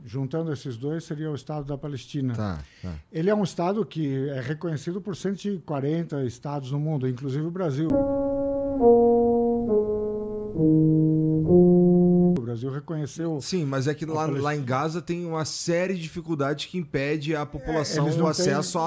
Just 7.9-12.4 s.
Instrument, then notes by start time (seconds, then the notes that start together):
tuba
7.90 C#4
8.80 A#3
9.67 G#3
10.55 D#3
11.47 F3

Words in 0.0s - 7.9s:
Juntando esses dois, seria o Estado da Palestina. Tá, tá. Ele é um Estado que é reconhecido por 140 estados no mundo, inclusive o Brasil.